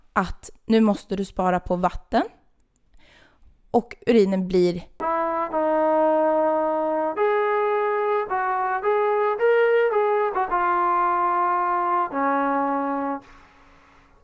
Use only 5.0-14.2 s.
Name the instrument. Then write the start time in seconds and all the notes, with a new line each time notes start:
trombone
5.00 E4
5.51 D#4
7.16 G#4
8.29 F#4
8.83 G#4
9.38 A#4
9.91 G#4
10.34 F#4
10.50 F4
12.11 C#4